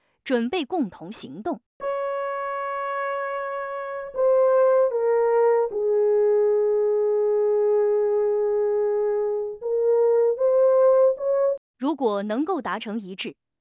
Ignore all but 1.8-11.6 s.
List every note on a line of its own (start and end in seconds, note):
1.80 4.13 C#5
4.14 4.91 C5
4.91 5.69 A#4
5.71 9.61 G#4
9.61 10.37 A#4
10.37 11.15 C5
11.17 11.56 C#5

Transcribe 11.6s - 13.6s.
如果能够达成一致，